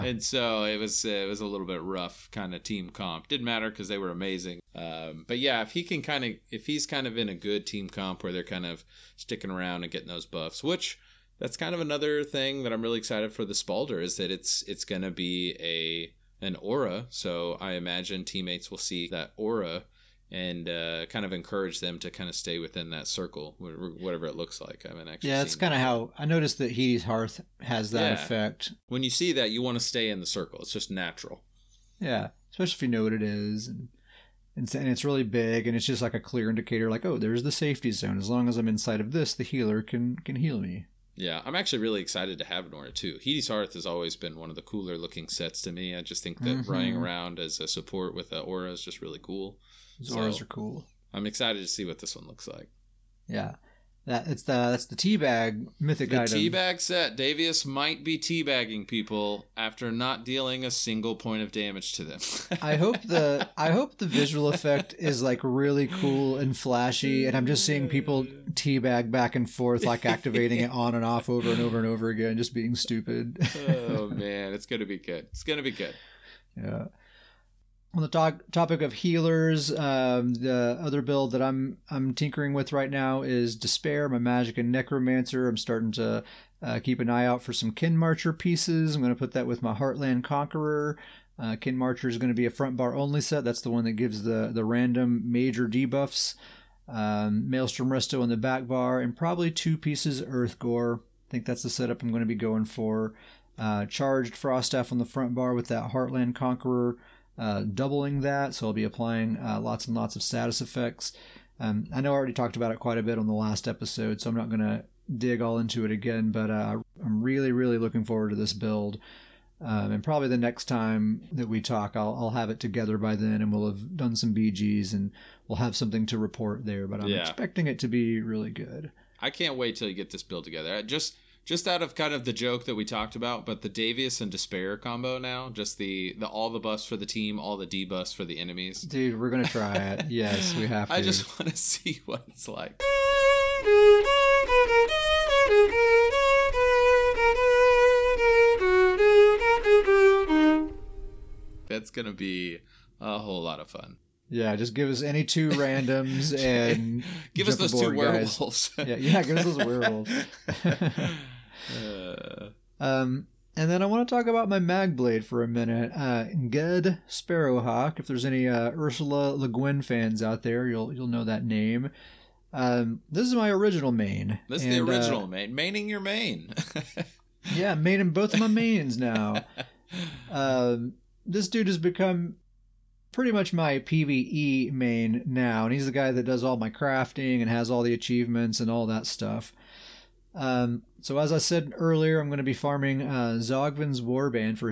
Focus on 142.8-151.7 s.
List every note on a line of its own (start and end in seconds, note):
142.80 143.63 C#5
143.64 144.04 G#4
144.04 144.45 C#5
144.48 144.67 B4
144.67 144.87 A#4
144.88 145.28 D#5
145.28 145.48 C#5
145.48 145.69 G#4
145.70 146.10 A#4
146.10 146.51 C#5
146.52 147.14 B4
147.15 147.34 A#4
147.34 148.16 B4
148.16 148.57 A#4
148.59 148.97 F#4
148.97 149.38 G#4
149.39 149.60 A#4
149.63 149.84 G#4
149.85 150.27 G4
150.27 150.68 D#4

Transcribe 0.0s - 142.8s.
And so it was uh, it was a little bit rough kind of team comp. Didn't matter because they were amazing. Um, but yeah, if he can kind of if he's kind of in a good team comp where they're kind of sticking around and getting those buffs, which that's kind of another thing that I'm really excited for the Spaulder is that it's it's going to be a an aura. So I imagine teammates will see that aura and uh, kind of encourage them to kind of stay within that circle, whatever it looks like. I haven't actually. Yeah, that's kind of how I noticed that Hiti's Hearth has that Yeah. effect. when you see that you want to stay in the circle. It's just natural. Yeah, especially if you know what it is, and, and and it's really big, and it's just like a clear indicator, like oh, there's the safety zone. As long as I'm inside of this, the healer can can heal me. Yeah, I'm actually really excited to have Nora too. Hiti's Hearth has always been one of the cooler looking sets to me. I just think that Mhm. running around as a support with aura is just really cool. Zoras So- are cool. I'm excited to see what this one looks like. Yeah, that it's the that's the teabag mythic The item. teabag set, Davius might be teabagging people after not dealing a single point of damage to them. I hope the I hope the visual effect is like really cool and flashy, and I'm just seeing people teabag back and forth, like activating it on and off over and over and over again, just being stupid. oh man, it's gonna be good. It's gonna be good. Yeah. On the to- topic of healers, um, the other build that I'm I'm tinkering with right now is Despair, my magic and necromancer. I'm starting to uh, keep an eye out for some Kin Marcher pieces. I'm going to put that with my Heartland Conqueror. Uh, Kin Marcher is going to be a front bar only set. That's the one that gives the the random major debuffs. Um, Maelstrom Resto on the back bar, and probably two pieces Earth Gore. I think that's the setup I'm going to be going for. Uh, charged Frost Staff on the front bar with that Heartland Conqueror uh, doubling that, so I'll be applying uh, lots and lots of status effects. Um, I know I already talked about it quite a bit on the last episode, so I'm not going to dig all into it again, but uh, I'm really, really looking forward to this build. Um, and probably the next time that we talk, I'll, I'll have it together by then, and we'll have done some BGs, and we'll have something to report there. But I'm Yeah. expecting it to be really good. I can't wait till you get this build together. I Just just out of kind of the joke that we talked about, but the Davius and Despair combo now, just the the all the buffs for the team, all the debuffs for the enemies. Dude, we're gonna try it. yes, we have to. I just want to see what it's like.